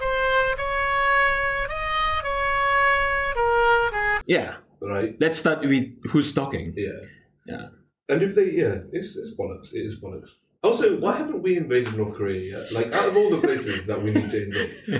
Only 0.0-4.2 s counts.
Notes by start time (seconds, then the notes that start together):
0.00 C5
0.57 C#5
1.68 D#5
2.23 C#5
3.35 A#4
3.92 G#4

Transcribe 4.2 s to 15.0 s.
Yeah, Right? let's start with who's talking. Yeah. Yeah. And if they, yeah, it's, it's bollocks. It is bollocks. Also, why haven't we invaded North Korea yet? Like, out of all the places that we need to invade,